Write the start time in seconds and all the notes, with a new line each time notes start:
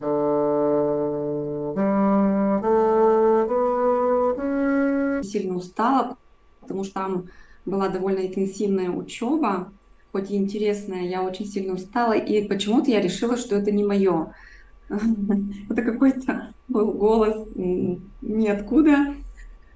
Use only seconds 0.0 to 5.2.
0.00 D3
1.74 G3
2.61 A3
3.47 B3
4.36 C#4